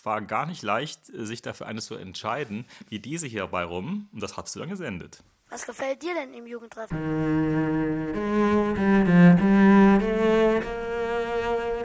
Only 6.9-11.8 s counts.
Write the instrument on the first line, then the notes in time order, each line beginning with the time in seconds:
cello
6.91 D#3
8.14 G#3
8.76 G3
9.06 F3
9.40 G3
10.00 A3
10.62 A#3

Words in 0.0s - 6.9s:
war gar nicht leicht, sich dafür eines zu entscheiden, wie diese hierbei rum. Und das hast du dann gesendet. Was gefällt dir denn im Jugendtreff